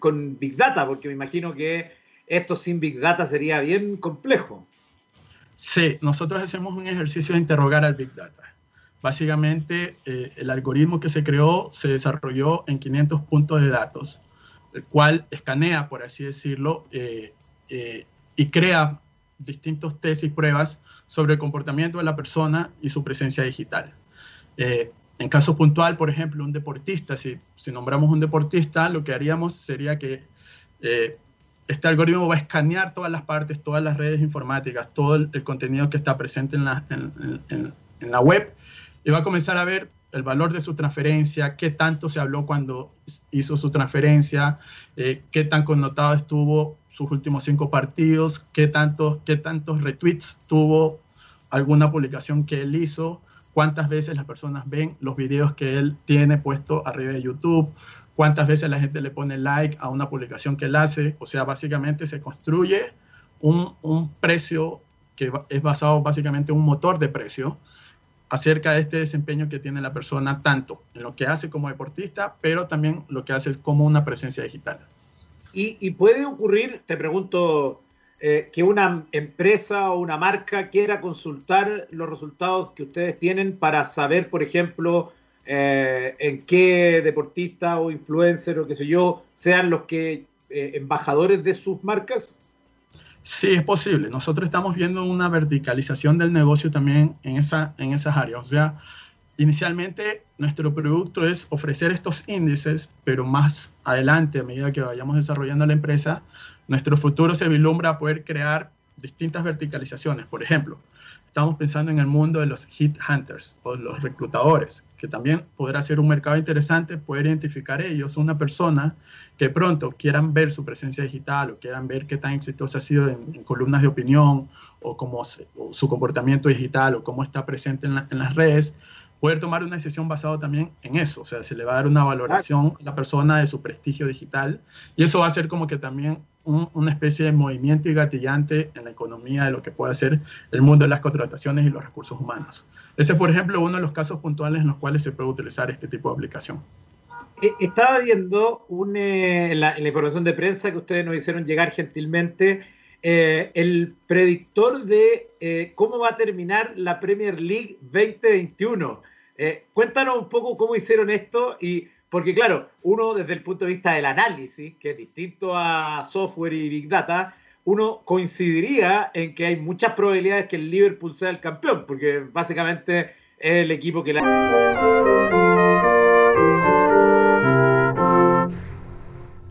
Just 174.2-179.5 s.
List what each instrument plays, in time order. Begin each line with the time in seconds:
174.20 tuba C4, trombone G4, horn D#5, trumpet G5
174.48 tuba A#3, horn D5
174.75 tuba A3, trombone C4, horn C5, trumpet F5
175.00 tuba G3, horn A#4, trumpet D#5
175.29 tuba F3, trombone F4, horn A4, trumpet F5
175.56 trumpet D#5
175.81 tuba A#3, horn A#4, trumpet D5
176.34 tuba E3, trombone G4, trumpet C5
176.63 tuba F#3, trombone D4, horn A4
176.89 tuba G3, trumpet A#4
177.42 tuba C3, trombone E4, horn G4
177.95 tuba F3, trombone C4, horn F4, trumpet A4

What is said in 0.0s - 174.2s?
con Big Data, porque me imagino que esto sin Big Data sería bien complejo. Sí, nosotros hacemos un ejercicio de interrogar al Big Data. básicamente eh, el algoritmo que se creó se desarrolló en 500 puntos de datos, el cual escanea, por así decirlo, eh, eh, y crea distintos test y pruebas sobre el comportamiento de la persona y su presencia digital. En caso puntual, por ejemplo, un deportista, si, si, nombramos un deportista, lo que haríamos sería que este algoritmo va a escanear todas las partes, todas las redes informáticas, todo el, contenido que está presente en la, en, en la web y va a comenzar a ver el valor de su transferencia, qué tanto se habló cuando hizo su transferencia, eh, qué tan connotado estuvo sus últimos cinco partidos, qué, tanto, qué tantos retweets tuvo alguna publicación que él hizo, cuántas veces las personas ven los videos que él tiene puesto arriba de YouTube, cuántas veces la gente le pone like a una publicación que él hace. O sea, básicamente se construye un, un precio que es basado básicamente en un motor de precio acerca de este desempeño que tiene la persona, tanto en lo que hace como deportista, pero también lo que hace como una presencia digital. Y, puede ocurrir, te pregunto, eh, que una empresa o una marca quiera consultar los resultados que ustedes tienen para saber, por ejemplo, eh, en qué deportista o influencer o qué sé yo sean los que eh, embajadores de sus marcas? Sí, es posible. Nosotros estamos viendo una verticalización del negocio también en, esa, en esas áreas. O sea, inicialmente nuestro producto es ofrecer estos índices, pero más adelante, a medida que vayamos desarrollando la empresa, nuestro futuro se vislumbra poder crear distintas verticalizaciones. Por ejemplo, estamos pensando en el mundo de los hit hunters o los reclutadores, que también podrá ser un mercado interesante poder identificar ellos, una persona que pronto quieran ver su presencia digital o quieran ver qué tan exitosa ha sido en, columnas de opinión o, cómo su comportamiento digital o cómo está presente en, en las redes, poder tomar una decisión basada también en eso, o sea, se le va a dar una valoración a la persona de su prestigio digital y eso va a ser como que también una especie de movimiento y gatillante en la economía de lo que puede ser el mundo de las contrataciones y los recursos humanos. Ese es, por ejemplo, uno de los casos puntuales en los cuales se puede utilizar este tipo de aplicación. Eh, estaba viendo eh, en, la, información de prensa que ustedes nos hicieron llegar gentilmente eh, el predictor de cómo va a terminar la Premier League 2021. cuéntanos un poco cómo hicieron esto y porque claro, uno desde el punto de vista del análisis, que es distinto a software y big data, uno coincidiría en que hay muchas probabilidades que el Liverpool sea el campeón, porque básicamente es el equipo que le